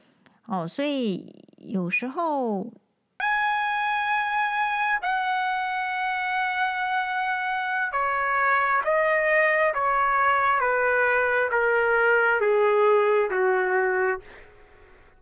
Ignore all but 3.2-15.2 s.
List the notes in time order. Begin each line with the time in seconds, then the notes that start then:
3.20 G#5
5.02 F#5
7.92 C#5
8.84 D#5
9.74 C#5
10.60 B4
11.51 A#4
12.40 G#4
13.30 F#4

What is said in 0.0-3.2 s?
哦，所以有时候。